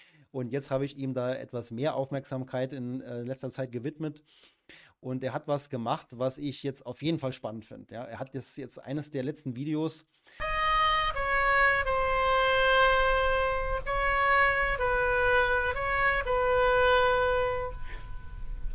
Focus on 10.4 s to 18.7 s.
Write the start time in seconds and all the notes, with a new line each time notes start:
10.40 D#5
11.14 C#5
11.85 C5
13.85 C#5
14.79 B4
15.74 C#5
16.25 B4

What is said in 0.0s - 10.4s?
und jetzt habe ich ihm da etwas mehr Aufmerksamkeit in äh, letzter Zeit gewidmet. Und er hat was gemacht, was ich jetzt auf jeden Fall spannend finde. Ja, er hat jetzt, jetzt eines der letzten Videos